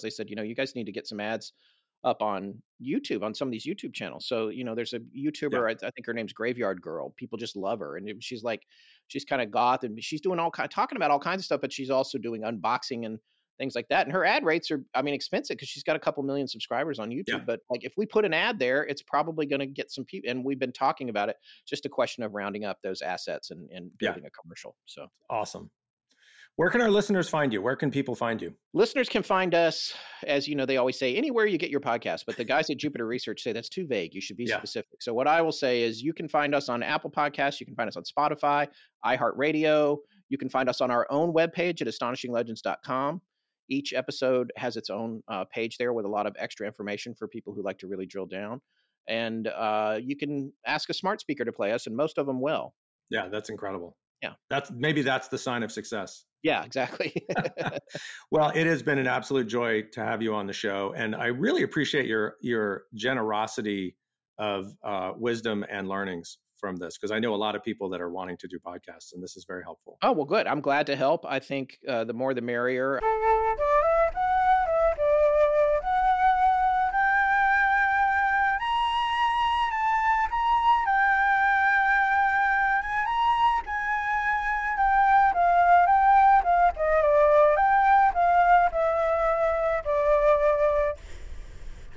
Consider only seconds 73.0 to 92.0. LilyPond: \new Staff \with { instrumentName = "flute" } { \time 4/4 \tempo 4 = 107 a'4 d''8 e''8 fis''4 e''8 d''8~ | d''4 fis''2 g''4~ | g''2 ais''2 | a''4 ais''4 g''2~ |
g''4. gis''8 ais''4 gis''4~ | gis''4 g''4 f''4 g''4 | f''8 dis''8 d''4 g''4 f''4 | e''2 d''2 | }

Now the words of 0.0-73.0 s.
They said, you know, you guys need to get some ads up on YouTube on some of these YouTube channels. So you know, there's a YouTuber I, I, think her name's Graveyard Girl. People just love her, and she's like she's kind of goth, and she's doing all kind talking about all kinds of stuff, but she's also doing unboxing and things like that. And her ad rates are, I mean, expensive because she's got a couple million subscribers on YouTube. Yeah. But like, if we put an ad there, it's probably going to get some people. And we've been talking about it. Just a question of rounding up those assets and, and building yeah. a commercial. So awesome. Where can our listeners find you? Where can people find you? Listeners can find us, as you know, they always say anywhere you get your podcast, but the guys at Jupiter Research say that's too vague. You should be yeah. specific. So, what I will say is you can find us on Apple Podcasts, you can find us on Spotify, iHeartRadio. You can find us on our own webpage at astonishinglegends.com. Each episode has its own uh, page there with a lot of extra information for people who like to really drill down. And uh, you can ask a smart speaker to play us, and most of them will. Yeah, that's incredible. Yeah. That's maybe that's the sign of success. Yeah, exactly. well, it has been an absolute joy to have you on the show, and I really appreciate your your generosity of uh, wisdom and learnings from this because I know a lot of people that are wanting to do podcasts, and this is very helpful. Oh well, good. I'm glad to help. I think uh, the more the merrier.